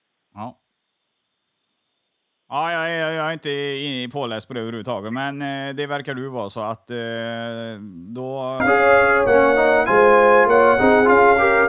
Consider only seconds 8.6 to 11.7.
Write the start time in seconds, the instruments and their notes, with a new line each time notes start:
8.60 tuba C#4, trombone G#4, horn C#5, trumpet F5
9.26 tuba A#3, trombone C#4, trumpet F#5
9.56 trombone D#4
9.86 tuba G#3, trombone F4, horn C5, trumpet G#5
10.46 tuba A#3, horn C#5, trumpet F#5
10.78 tuba C4, trombone D#4, horn G#4
11.05 tuba C#4, trombone F4, trumpet F5
11.38 trombone G4, horn A#4